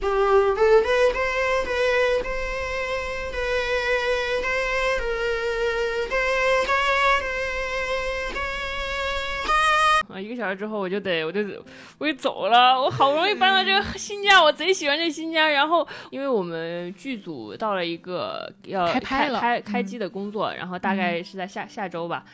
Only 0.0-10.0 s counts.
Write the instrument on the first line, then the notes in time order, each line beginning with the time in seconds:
viola
0.02 G4
0.56 A4
0.84 B4
1.14 C5
1.65 B4
2.24 C5
3.33 B4
4.43 C5
4.98 A#4
6.10 C5
6.67 C#5
7.20 C5
8.35 C#5
9.47 D#5